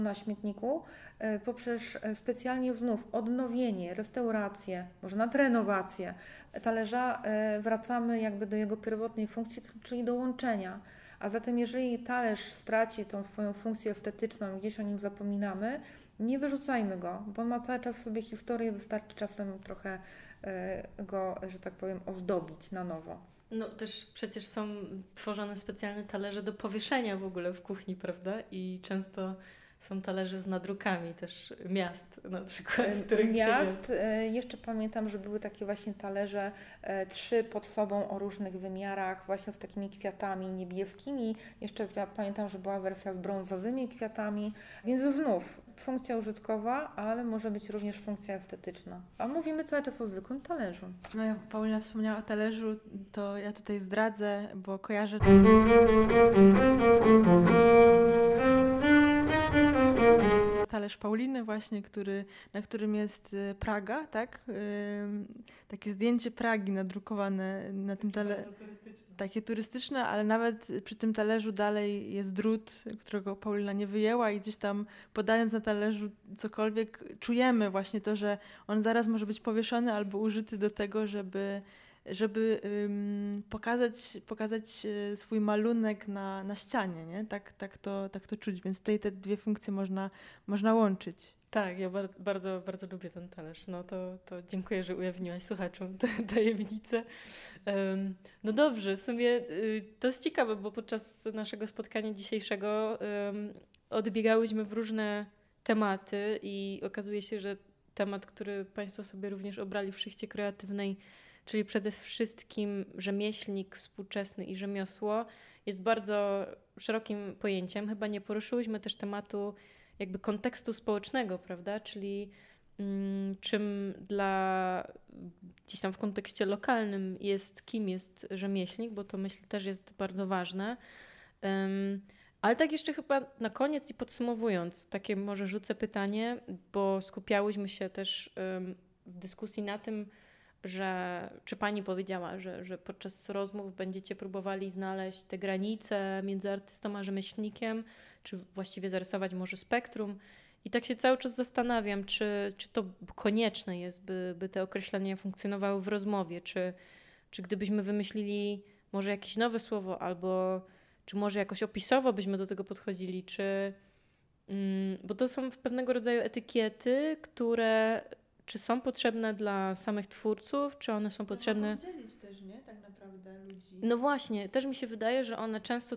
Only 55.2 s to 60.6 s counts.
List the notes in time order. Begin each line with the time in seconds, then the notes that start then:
55.24 G3
55.44 A3
55.66 A#3
55.86 A3
56.10 A#3
56.33 G3
56.57 C4
56.78 A#3
57.03 A3
57.24 F3
57.48 A#3
58.38 C4
58.81 D4
59.29 D#4
59.52 D4
59.73 C4
59.97 A#3
60.21 G#3